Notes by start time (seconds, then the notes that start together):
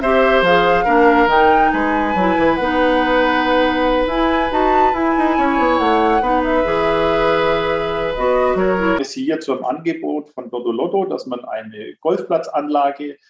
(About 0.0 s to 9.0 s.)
0.00 C4 G4 C5 E5
0.41 F3 G#4 F5
0.84 A#3 D4 A#4
1.26 D#3 D#4 G5
1.71 G#3 B4 G#5
2.14 F#3 E4
2.38 E3
2.55 B3 D#4 F#5
4.06 E4 G#5
4.51 D#4 F#4 A5
4.93 E4 G#5
5.17 D#4
5.37 C#4 C#5
5.58 B3
5.77 A3 F#5
6.20 B3 D#4 B4
6.43 E5
6.64 E3 G#4
8.15 B3 F#4 D#5
8.55 F#3 A#4 C#5
8.78 E4